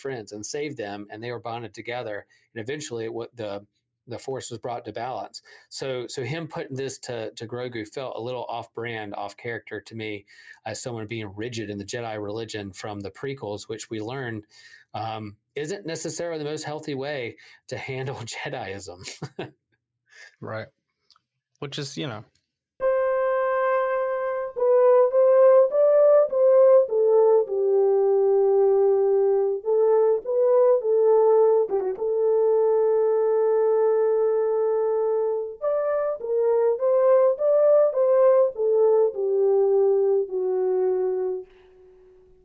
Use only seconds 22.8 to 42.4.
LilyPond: \new Staff \with { instrumentName = "horn" } { \time 4/4 \tempo 4 = 103 c''2. b'4 | c''4 d''4 c''4 a'4 | g'2.~ g'8. a'16~ | a'8. b'4 a'4. g'16 fis'16 a'16~ |
a'1~ | a'2 d''4 ais'4 | c''4 d''4 c''4 a'4 | g'2 fis'2 | }